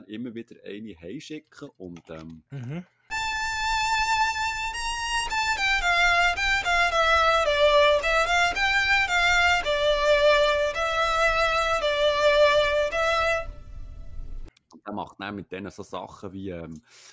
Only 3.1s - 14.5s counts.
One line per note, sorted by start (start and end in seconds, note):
3.10 4.73 A5
4.73 5.27 A#5
5.30 5.57 A5
5.57 5.81 G5
5.81 6.35 F5
6.36 6.63 G5
6.64 6.91 F5
6.91 7.45 E5
7.45 7.99 D5
8.02 8.26 E5
8.26 8.53 F5
8.55 9.07 G5
9.07 9.62 F5
9.64 10.73 D5
10.74 11.81 E5
11.81 12.90 D5
12.91 13.46 E5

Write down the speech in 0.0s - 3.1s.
immer wieder eine heimschicken und, ähm, mhm.